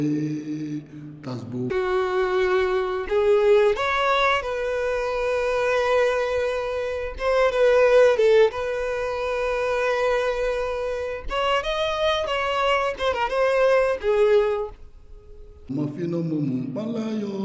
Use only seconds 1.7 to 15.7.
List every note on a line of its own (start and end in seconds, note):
1.70 3.06 F#4
3.09 3.75 G#4
3.75 4.42 C#5
4.42 7.15 B4
7.18 7.51 C5
7.51 8.16 B4
8.16 8.51 A4
8.51 11.24 B4
11.29 11.63 C#5
11.63 12.26 D#5
12.26 12.94 C#5
12.98 13.13 C5
13.13 13.29 A#4
13.29 13.97 C5
14.01 14.69 G#4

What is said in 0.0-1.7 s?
e tazobo